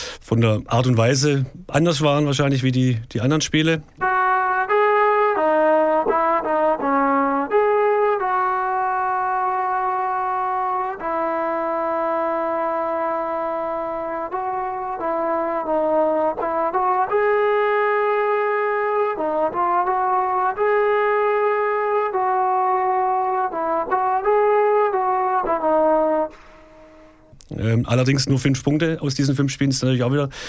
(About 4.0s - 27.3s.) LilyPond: \new Staff \with { instrumentName = "trombone" } { \time 4/4 \tempo 4 = 86 fis'4 gis'4 dis'4 e'8 dis'8 | cis'4 gis'4 fis'2~ | fis'2 e'2~ | e'2~ e'8. fis'4 e'16~ |
e'8. dis'4 e'8 fis'8 gis'4~ gis'16~ | gis'4.~ gis'16 dis'8 f'8 fis'4 gis'16~ | gis'2 fis'2 | e'8 fis'8 gis'4 fis'8. e'16 dis'4 | }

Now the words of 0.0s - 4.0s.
von der Art und Weise anders waren wahrscheinlich wie die, die anderen Spiele.